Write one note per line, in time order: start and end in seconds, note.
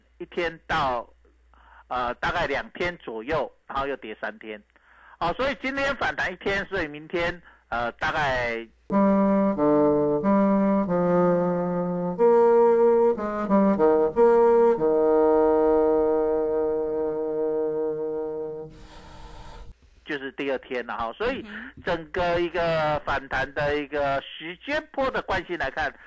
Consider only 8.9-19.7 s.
8.90 9.55 G3
9.55 10.20 D3
10.22 10.87 G3
10.87 12.17 F3
12.17 13.15 A#3
13.16 13.48 G#3
13.48 13.76 G3
13.76 14.09 D#3
14.15 14.77 A#3
14.77 18.68 D#3